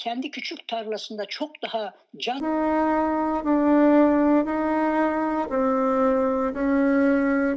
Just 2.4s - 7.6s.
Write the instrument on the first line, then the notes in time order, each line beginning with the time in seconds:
bassoon
2.40 D#4
3.43 D4
4.45 D#4
5.49 C4
6.53 C#4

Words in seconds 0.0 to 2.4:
kendi küçük tarlasında çok daha can